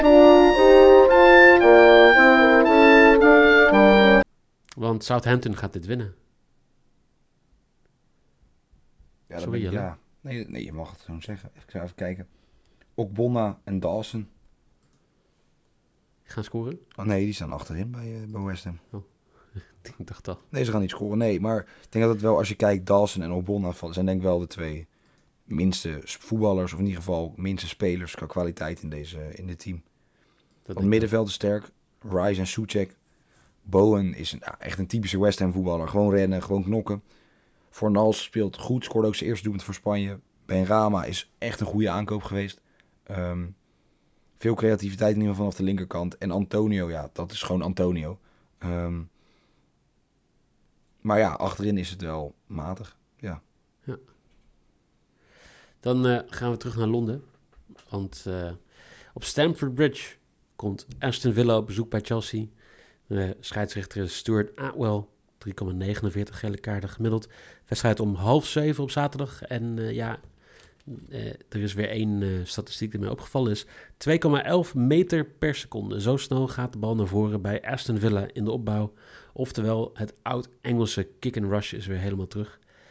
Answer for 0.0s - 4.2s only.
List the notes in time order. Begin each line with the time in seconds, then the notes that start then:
0.00 D4 F4 D5 A#5
0.54 D#4 G4 C5
1.07 F4 A5
1.60 A#3 D5 G5
2.12 C4 E4 C5
2.40 A#4
2.64 C#4 A4 A5
3.19 D4 F5
3.71 G3 A#4 G5
3.98 C#4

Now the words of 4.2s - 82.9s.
Want Southampton gaat dit winnen. Ja, dat ben ik, ja. Nee, nee, je mag het zo zeggen. Ik ga even kijken. Okbonna en Dawson. Gaan scoren? Oh nee, die staan achterin bij, uh, bij West Ham. Oh, ik dacht al. Nee, ze gaan niet scoren. Nee, maar ik denk dat het wel, als je kijkt, Dawson en Okbonna zijn denk ik wel de twee minste voetballers, of in ieder geval minste spelers qua kwaliteit in, deze, in dit team. Dat het middenveld is sterk. Rice en Suchek. Bowen is een, echt een typische West Ham voetballer. Gewoon rennen, gewoon knokken. Fornals speelt goed, scoorde ook zijn eerste doelpunt voor Spanje. Benrama is echt een goede aankoop geweest. Um, veel creativiteit in ieder geval vanaf de linkerkant. En Antonio, ja, dat is gewoon Antonio. Um, maar ja, achterin is het wel matig. Ja. ja. Dan uh, gaan we terug naar Londen. Want uh, op Stamford Bridge komt Aston Villa op bezoek bij Chelsea. De scheidsrechter Stuart Atwell. 3,49 gele kaarten gemiddeld. Wedstrijd om half zeven op zaterdag. En uh, ja, er is weer één statistiek die mij opgevallen is. 2,11 meter per seconde. Zo snel gaat de bal naar voren bij Aston Villa in de opbouw. Oftewel, het oud-Engelse kick-and-rush is weer helemaal terug.